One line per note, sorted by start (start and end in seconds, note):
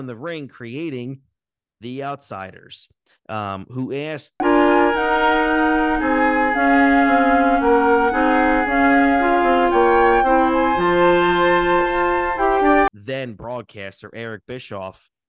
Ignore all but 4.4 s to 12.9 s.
4.40 4.94 D4
4.40 4.93 F4
4.40 5.99 A#4
4.40 4.95 G#5
4.93 6.52 D#4
4.93 6.00 D#4
4.93 6.01 F#5
5.99 6.54 C4
5.99 7.58 G#4
5.99 6.54 G#5
6.54 8.11 C#4
6.54 7.06 C#4
6.54 7.60 F5
7.06 7.59 C4
7.60 8.12 A#3
7.60 8.12 A#4
7.60 8.66 F#5
8.11 8.65 C4
8.11 8.64 D#4
8.11 9.71 G#4
8.64 9.17 C#4
8.64 9.42 C#4
8.64 9.70 F5
9.19 10.24 F4
9.42 9.69 C4
9.70 10.22 A#3
9.70 10.24 C#5
9.70 10.50 G5
10.22 10.75 C4
10.22 10.74 E4
10.22 12.63 C5
10.53 10.79 G#5
10.74 11.83 F3
10.74 12.34 F4
10.74 12.37 A5
11.84 12.36 F4
12.36 12.60 E4
12.36 12.88 G4
12.36 12.88 G5
12.60 12.87 D4
12.60 12.88 D5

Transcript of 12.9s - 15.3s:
then broadcaster Eric Bischoff.